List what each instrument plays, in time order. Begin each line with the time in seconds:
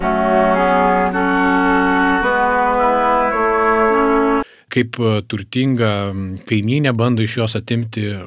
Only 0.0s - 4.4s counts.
0.00 bassoon F#3, clarinet A3, oboe C#4, flute F#4
0.54 clarinet B3, flute G#4
1.12 clarinet C#4, oboe F#4, flute A4
2.21 bassoon G#3, clarinet B3, flute B4
2.77 oboe E4
3.31 bassoon A3, clarinet A3, flute C#5
3.89 clarinet C#4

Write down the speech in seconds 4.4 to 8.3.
kaip e, turtinga kaimynė bando iš jos atimti